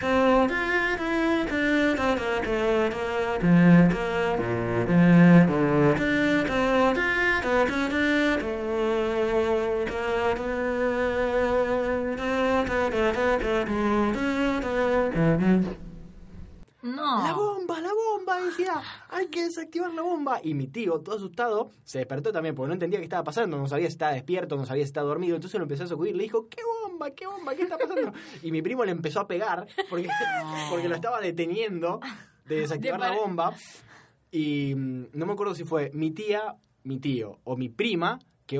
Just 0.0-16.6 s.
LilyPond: \new Staff \with { instrumentName = "cello" } { \time 4/4 \tempo 4 = 123 c'4 f'4 e'4 d'4 | c'8 ais8 a4 ais4 f4 | ais4 ais,4 f4~ f16 d8.~ | d16 d'4 c'4 f'4 b8 cis'16~ |
cis'16 d'4 a2~ a8.~ | a16 ais4 b2~ b8.~ | b4 c'4 b8 a8 b8 a8 | gis4 cis'4 b4 e8 fis8 | }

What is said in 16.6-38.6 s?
No. ¡La bomba, la bomba! Decía, hay que desactivar la bomba. Y mi tío, todo asustado, se despertó también porque no entendía qué estaba pasando, no sabía si estaba despierto, no sabía si estaba dormido. Entonces lo empezó a sacudir, le dijo, ¿qué bomba, qué bomba, qué está pasando? Y mi primo le empezó a pegar porque, porque lo estaba deteniendo de desactivar De la bomba. Y mm, no me acuerdo si fue mi tía, mi tío o mi prima que